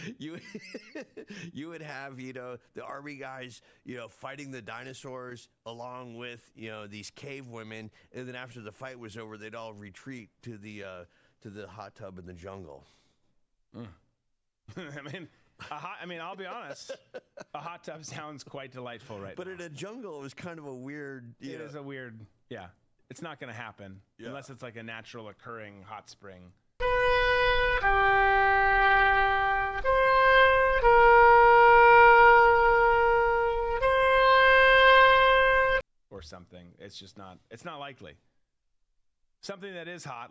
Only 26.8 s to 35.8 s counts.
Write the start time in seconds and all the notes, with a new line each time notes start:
26.80 B4
27.81 G4
29.84 C5
30.82 A#4
33.81 C5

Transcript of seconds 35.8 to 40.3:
or something. It's just not. It's not likely. Something that is hot.